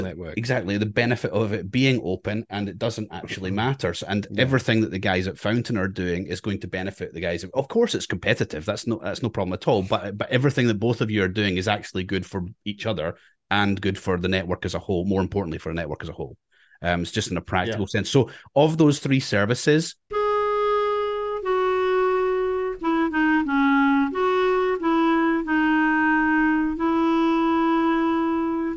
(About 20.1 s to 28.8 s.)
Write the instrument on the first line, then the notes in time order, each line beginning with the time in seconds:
clarinet
20.11 G#4
21.42 F#4
22.81 E4
23.10 D#4
23.44 C#4
24.11 F#4
24.79 E4
25.44 D#4
26.76 E4